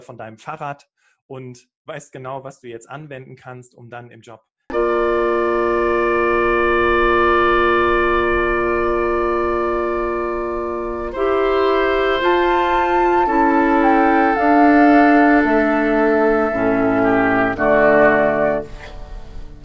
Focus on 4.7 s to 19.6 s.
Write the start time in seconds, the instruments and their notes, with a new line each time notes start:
4.70 bassoon A#3, clarinet F4, oboe D5, flute A#5
11.12 bassoon E4, clarinet G4, oboe C5
12.20 clarinet F4, bassoon F4, flute A5
13.26 bassoon C#4, clarinet E4, oboe A4
13.82 flute G5
14.35 clarinet D4, bassoon D4, flute F5
15.44 bassoon A3, flute E5
16.52 bassoon A2, clarinet C#4
17.02 oboe G4
17.55 bassoon D3, clarinet A3, oboe F#4, flute D5